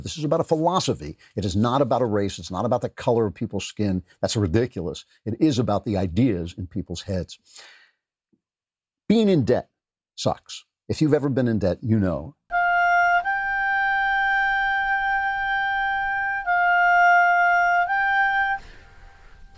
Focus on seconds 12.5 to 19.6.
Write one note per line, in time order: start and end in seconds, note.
12.50 13.21 F5
13.23 16.44 G5
16.44 17.86 F5
17.86 18.57 G5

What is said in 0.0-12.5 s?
This is about a philosophy. It is not about a race. It's not about the color of people's skin. That's ridiculous. It is about the ideas in people's heads. Being in debt sucks. If you've ever been in debt, you know